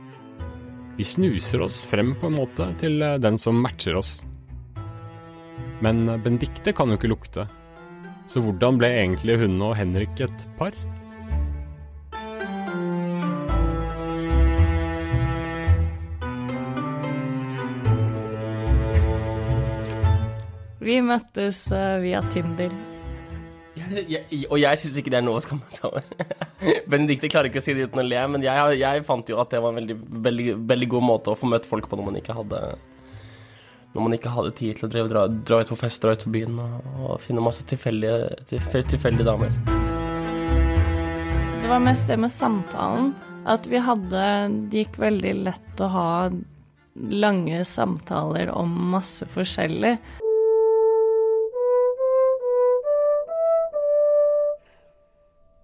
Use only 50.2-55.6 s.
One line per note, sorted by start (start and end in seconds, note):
50.20 51.52 A4
51.52 51.96 B4
51.96 52.39 C5
52.39 52.83 B4
52.83 53.27 D5
53.27 53.72 E5
53.72 54.61 D5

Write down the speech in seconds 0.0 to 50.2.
Vi snuser oss frem på en måte til eh, den som matcher oss. Men Benedicte kan jo ikke lukte, så hvordan ble egentlig hun og Henrik et par? Vi møttes uh, via Tinder. Og jeg syns ikke det er noe å skamme seg over. Benedicte klarer ikke å si det uten å le, men jeg, jeg, fant jo at det var en veldig, veldig, veldig, god måte å få møtt folk på når man ikke hadde Når man ikke hadde tid til å dra, dra ut på fest, dra ut på byen og, og finne masse tilfeldige, tilfeldige damer. Det var mest det med samtalen. At vi hadde Det gikk veldig lett å ha lange samtaler om masse forskjellig.